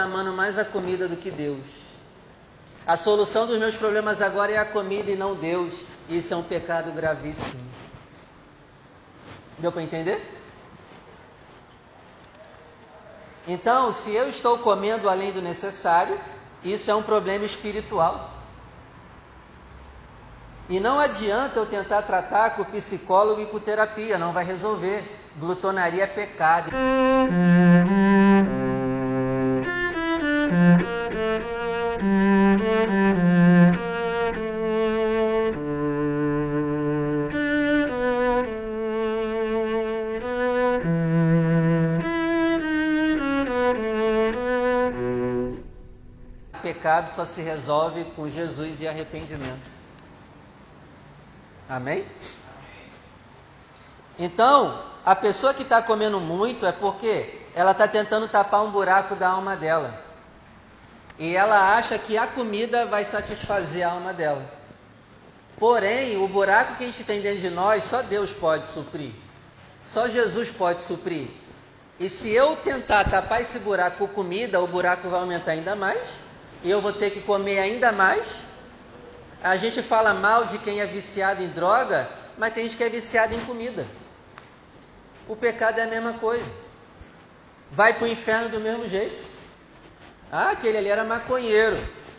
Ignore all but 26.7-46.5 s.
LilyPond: \new Staff \with { instrumentName = "cello" } { \time 4/4 \tempo 4 = 102 c'4 f4 g4 c4~ | c4 f'8 e'8 d'8 f8 ais8 a8 | ais4 g4 a8 g8 f4 | ais4 a2 d4~ |
d2 d'4 b4 | a2. b4 | e2 e'4 dis'4 | cis'8 b8 a4 b4 b,4 | }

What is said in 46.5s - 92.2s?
e pecado só se resolve com Jesus e arrependimento. Amém? Então, a pessoa que está comendo muito é porque ela está tentando tapar um buraco da alma dela. E ela acha que a comida vai satisfazer a alma dela. Porém, o buraco que a gente tem dentro de nós, só Deus pode suprir. Só Jesus pode suprir. E se eu tentar tapar esse buraco com comida, o buraco vai aumentar ainda mais. E eu vou ter que comer ainda mais. A gente fala mal de quem é viciado em droga, mas tem gente que é viciado em comida. O pecado é a mesma coisa. Vai para o inferno do mesmo jeito. Ah, aquele ali era maconheiro.